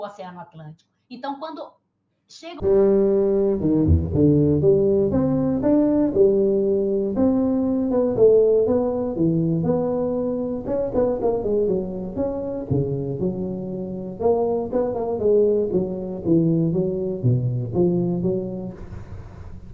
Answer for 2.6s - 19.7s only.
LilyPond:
\new Staff \with { instrumentName = "tuba" } { \time 4/4 \tempo 4 = 119 g2 dis8 e,8 d4 | g4 c'4 d'4 g4~ | g4 c'4. b8 a4 | b4 e4 b2 |
cis'8 b8 ais8 gis8 fis4 cis'4 | cis4 fis2 ais4 | b8 ais8 gis4 fis4 e4 | fis4 b,4 f4 fis4 | }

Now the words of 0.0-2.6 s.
Oceano Atlântico. Então, quando chega